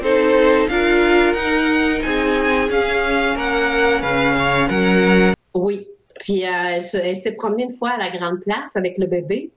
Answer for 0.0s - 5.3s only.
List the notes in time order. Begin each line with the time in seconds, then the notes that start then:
0.00 C4 D#4 A4 C5
0.68 D4 F4 A#4 F5
1.33 D#4 F#5
2.02 C4 G#4 G#5
2.69 C#4 F5
3.34 A#3 A#4 F#5
4.01 C#3 B4 F5
4.38 C#5
4.68 F#3 A#4 F#5